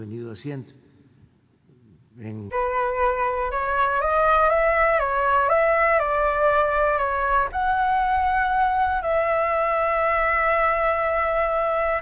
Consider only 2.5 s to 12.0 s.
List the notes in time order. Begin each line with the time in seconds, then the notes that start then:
2.51 B4
3.51 C#5
4.01 D#5
4.49 E5
4.99 C#5
5.49 E5
5.99 D5
6.97 C#5
7.52 F#5
9.02 E5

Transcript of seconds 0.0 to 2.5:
venido haciendo. En